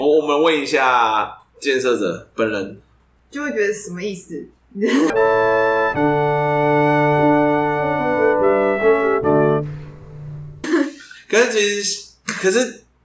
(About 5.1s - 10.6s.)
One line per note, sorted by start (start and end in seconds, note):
5.10 5.92 A3
5.10 5.93 E4
5.10 5.92 C#5
5.10 5.95 A5
5.93 7.16 D3
5.93 8.79 D4
5.93 7.98 A4
5.93 8.40 F#5
7.19 7.78 D4
7.78 7.98 C#4
7.98 8.17 B3
7.98 8.80 B4
8.17 8.37 A3
8.39 8.80 G3
8.39 9.23 E5
8.80 9.22 A3
8.80 9.21 C#4
8.80 9.01 A4
9.02 9.21 G4
9.21 9.63 D3
9.21 9.62 A3
9.21 9.62 F#4
9.21 9.64 D5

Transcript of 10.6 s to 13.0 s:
可是其实，可是。